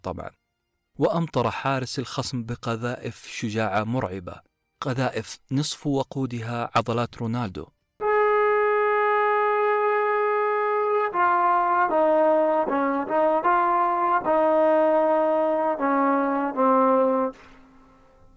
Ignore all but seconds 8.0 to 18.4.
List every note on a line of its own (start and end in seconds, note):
8.00 11.12 G#4
11.12 11.89 F4
11.89 12.67 D#4
12.68 13.07 C#4
13.07 13.43 D#4
13.43 14.21 F4
14.24 15.78 D#4
15.78 16.54 C#4
16.54 17.32 C4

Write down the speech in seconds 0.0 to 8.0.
طبعا وأمطر حارس الخصم بقذائف شجاعة مرعبة قذائف نصف وقودها عضلات رونالدو